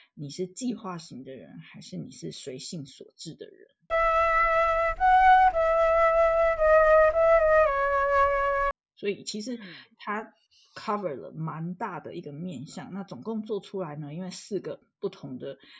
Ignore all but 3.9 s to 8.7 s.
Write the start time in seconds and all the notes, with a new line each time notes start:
3.90 E5
4.97 F#5
5.52 E5
6.57 D#5
7.12 E5
7.39 D#5
7.65 C#5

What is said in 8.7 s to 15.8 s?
所以其实它 cover 了蛮大的一个面向。那总共做出来呢，因为四个不同的